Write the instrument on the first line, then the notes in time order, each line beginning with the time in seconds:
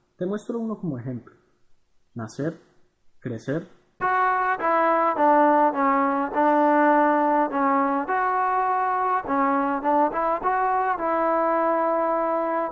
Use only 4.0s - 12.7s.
trombone
4.01 F#4
4.59 E4
5.16 D4
5.73 C#4
6.34 D4
7.50 C#4
8.07 F#4
9.26 C#4
9.82 D4
10.12 E4
10.43 F#4
10.97 E4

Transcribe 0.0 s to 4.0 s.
Te muestro uno como ejemplo nacer, crecer,